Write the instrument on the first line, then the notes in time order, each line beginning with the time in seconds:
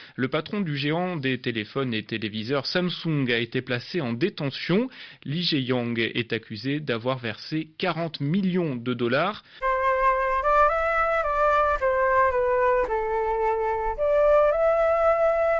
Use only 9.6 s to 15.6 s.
flute
9.61 C5
10.43 D5
10.68 E5
11.23 D5
11.80 C5
12.31 B4
12.88 A4
13.97 D5
14.51 E5